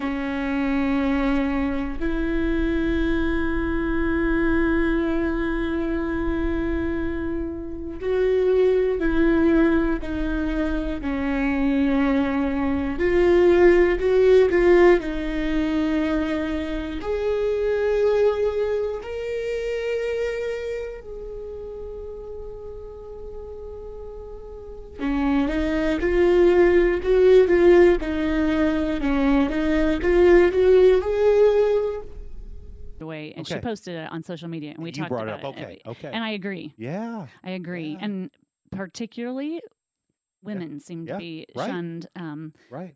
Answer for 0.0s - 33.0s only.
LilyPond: \new Staff \with { instrumentName = "viola" } { \time 4/4 \tempo 4 = 60 cis'2 e'2~ | e'1 | fis'4 e'4 dis'4 cis'4~ | cis'4 f'4 fis'8 f'8 dis'4~ |
dis'4 gis'2 ais'4~ | ais'4 gis'2.~ | gis'4 cis'8 dis'8 f'4 fis'8 f'8 | dis'4 cis'8 dis'8 f'8 fis'8 gis'4 | }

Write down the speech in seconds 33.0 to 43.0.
away, and she posted it on social media, and we you talked about it it. Okay, okay. And I agree. yeah, I agree. Yeah. And particularly, women seem Yeah, to be right. shunned um, right.